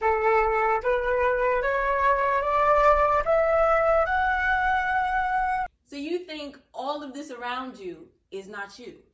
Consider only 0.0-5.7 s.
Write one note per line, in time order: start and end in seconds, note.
0.01 0.82 A4
0.82 1.62 B4
1.62 2.42 C#5
2.42 3.23 D5
3.24 4.05 E5
4.05 5.66 F#5